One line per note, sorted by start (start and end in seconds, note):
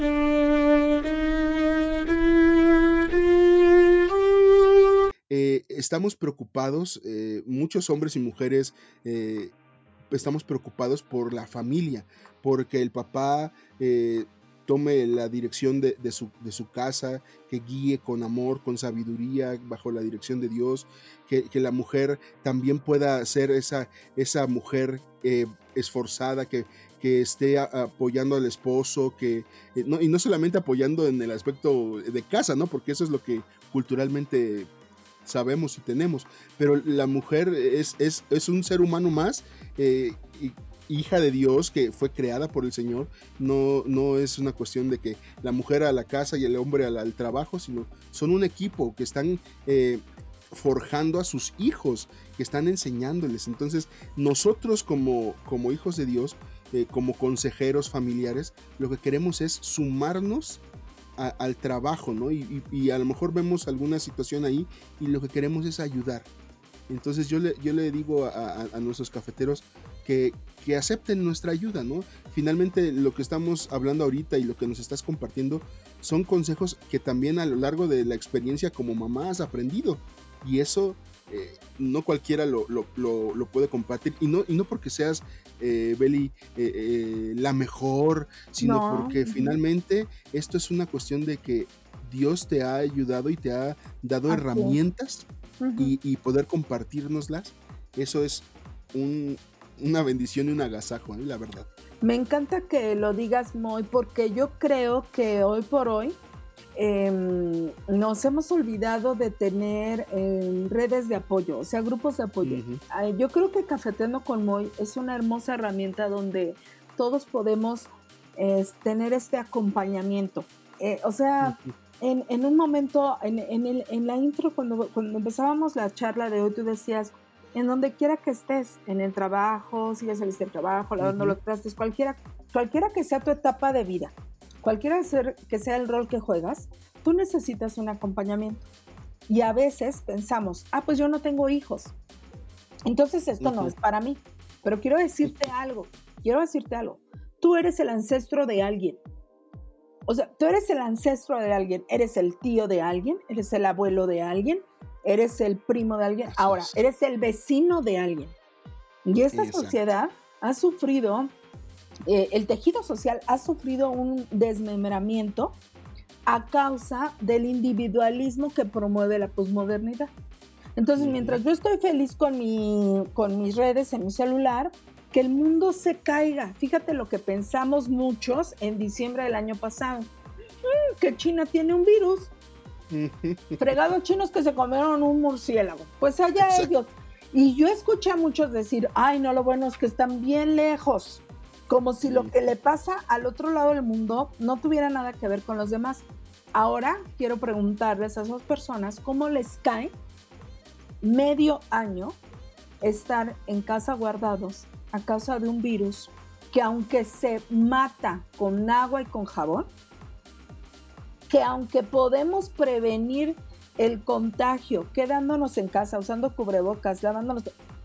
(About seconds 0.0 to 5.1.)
0.00 1.02 D4
1.03 2.05 D#4
2.07 3.09 E4
3.10 4.09 F4
4.09 5.10 G4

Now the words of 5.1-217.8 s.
eh, estamos preocupados, eh, muchos hombres y mujeres estamos preocupados por la familia, porque el papá tome la dirección de, su, casa, que guíe con amor, con sabiduría, bajo la dirección de Dios, que, la mujer también pueda ser esa, esa mujer eh, esforzada, que, que, esté apoyando al esposo, que, eh, no, y no solamente apoyando en el aspecto de casa, ¿no? Porque eso es lo que culturalmente sabemos y tenemos, pero la mujer es, es, es un ser humano más eh, y hija de Dios que fue creada por el Señor, no, no es una cuestión de que la mujer a la casa y el hombre al, trabajo, sino son un equipo que están eh, forjando a sus hijos, que están enseñándoles. Entonces, nosotros como, como hijos de Dios, eh, como consejeros familiares, lo que queremos es sumarnos al trabajo, ¿no? Y, a lo mejor vemos alguna situación ahí y lo que queremos es ayudar. Entonces yo le, yo le digo a nuestros cafeteros, que, acepten nuestra ayuda, ¿no? Finalmente lo que estamos hablando ahorita y lo que nos estás compartiendo son consejos que también a lo largo de la experiencia como mamá has aprendido. Y eso eh, no cualquiera lo, puede compartir. Y no, y no porque seas, eh, Beli, eh, la mejor, sino porque finalmente esto es una cuestión de que Dios te ha ayudado y te ha dado herramientas y, y, poder compartirnoslas. Eso es un, una bendición y un agasajo, ¿eh? la verdad. Me encanta que lo digas, muy porque yo creo que hoy por hoy em, nos hemos olvidado de tener em, redes de apoyo, o sea, grupos de apoyo. yo creo que Cafeteando con Moy es una hermosa herramienta donde todos podemos tener este acompañamiento. Eh, o sea, en, un momento, en, en, la intro, cuando, cuando empezábamos la charla de hoy, tú decías, en donde quiera que estés, en el trabajo, si ya saliste del trabajo, lavando los trastes, cualquiera, cualquiera que sea tu etapa de vida, cualquiera que sea el rol que juegas, tú necesitas un acompañamiento. Y a veces pensamos, ah, pues yo no tengo hijos, entonces esto no es para mí. Pero quiero decirte algo, quiero decirte algo. Tú eres el ancestro de alguien. O sea, tú eres el ancestro de alguien, eres el tío de alguien, eres el abuelo de alguien, eres el primo de alguien, ahora eres el vecino de alguien. Y esta sociedad ha sufrido, eh, el tejido social ha sufrido un desmembramiento a causa del individualismo que promueve la posmodernidad. Entonces, mientras yo estoy feliz con, mi, con mis redes en mi celular, que el mundo se caiga. Fíjate lo que pensamos muchos en diciembre del año pasado. Mm, que China tiene un virus. Fregados chinos que se comieron un murciélago. Pues allá ellos. Y yo escuché a muchos decir, ay, no, lo bueno es que están bien lejos. Como si lo que le pasa al otro lado del mundo no tuviera nada que ver con los demás. Ahora quiero preguntarles a esas personas cómo les cae medio año estar en casa guardados a causa de un virus que aunque se mata con agua y con jabón, que aunque podemos prevenir el contagio quedándonos en casa, usando cubrebocas, lavándonos,